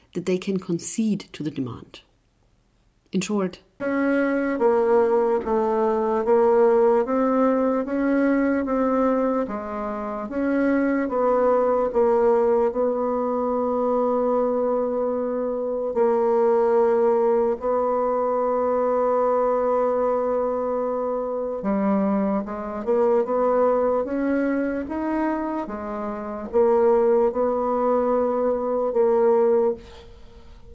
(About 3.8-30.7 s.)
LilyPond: \new Staff \with { instrumentName = "bassoon" } { \time 4/4 \tempo 4 = 74 cis'4 ais4 a4 ais4 | c'4 cis'4 c'4 gis4 | cis'4 b4 ais4 b4~ | b2. ais4~ |
ais4 b2.~ | b2 g4 gis8 ais8 | b4 cis'4 dis'4 gis4 | ais4 b2 ais4 | }